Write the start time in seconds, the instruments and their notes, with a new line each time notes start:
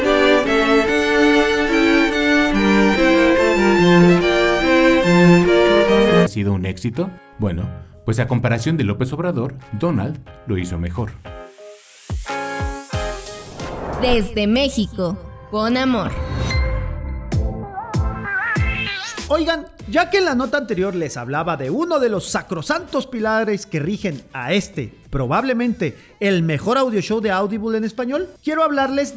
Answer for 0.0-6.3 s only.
0.00 cello B3, viola D4, violin G4 D5
0.41 cello A3, viola C#4, violin A4 E5
0.86 viola D4, cello D4, violin F#5
1.68 cello C#4, viola E4, violin G5
2.08 cello D4, viola D4, violin F#5
2.52 cello G3, violin A#4 G5
2.95 cello C4, viola E4, violin C5
3.14 cello A#3
3.37 cello A3, viola F4, violin A5
3.56 cello G3, violin A#4
3.78 cello F3, violin C5
4.01 violin A4
4.08 violin E5
4.19 cello A#3, violin D5 G5
4.60 cello C4, viola E4, violin C5
5.02 cello F3, viola F4, violin A5
5.44 cello A#3, violin A#4 D5
5.67 cello G#3
5.87 cello G3, viola A#3, violin D#5
6.05 cello F3, violin G#4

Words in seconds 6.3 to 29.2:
sido un éxito? Bueno, pues a comparación de López Obrador, Donald lo hizo mejor. Desde México, con amor. Oigan, ya que en la nota anterior les hablaba de uno de los sacrosantos pilares que rigen a este, probablemente el mejor audio show de Audible en español, quiero hablarles